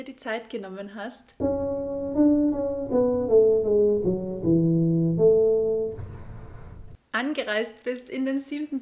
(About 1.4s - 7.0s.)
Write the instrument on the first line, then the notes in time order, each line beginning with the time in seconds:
tuba
1.40 C#4
2.15 D4
2.52 C#4
2.91 B3
3.28 A3
3.64 G#3
4.04 F#3
4.43 E3
5.17 A3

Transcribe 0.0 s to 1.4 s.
dir die Zeit genommen hast,